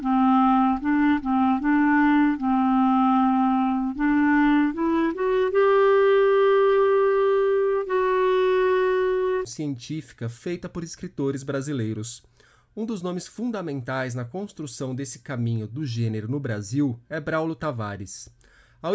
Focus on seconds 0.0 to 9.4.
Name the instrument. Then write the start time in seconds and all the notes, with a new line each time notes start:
clarinet
0.00 C4
0.80 D4
1.20 C4
1.59 D4
2.37 C4
3.95 D4
4.73 E4
5.14 F#4
5.51 G4
7.86 F#4